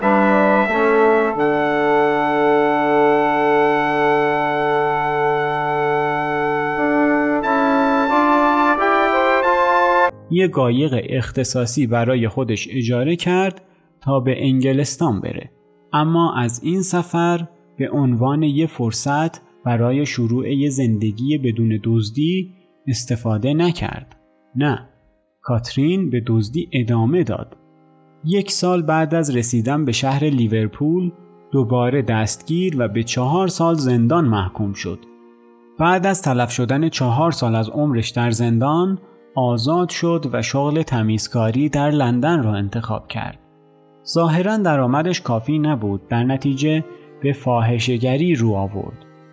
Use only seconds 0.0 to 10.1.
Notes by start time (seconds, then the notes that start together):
0.00 G3 D4 B4 E5
0.67 A3 C#4 A4
1.33 D3 D4 F#5
6.76 D4
7.41 C#4 E4 A5
8.08 D4 F4 D5
8.77 E4 G4 G5
9.12 C5
9.42 F4 A5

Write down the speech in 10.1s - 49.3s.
یه قایق اختصاصی برای خودش اجاره کرد تا به انگلستان بره. اما از این سفر به عنوان یه فرصت برای شروع یه زندگی بدون دزدی استفاده نکرد. نه، کاترین به دزدی ادامه داد. یک سال بعد از رسیدن به شهر لیورپول دوباره دستگیر و به چهار سال زندان محکوم شد. بعد از تلف شدن چهار سال از عمرش در زندان آزاد شد و شغل تمیزکاری در لندن را انتخاب کرد. ظاهرا درآمدش کافی نبود در نتیجه به فاحشهگری رو آورد.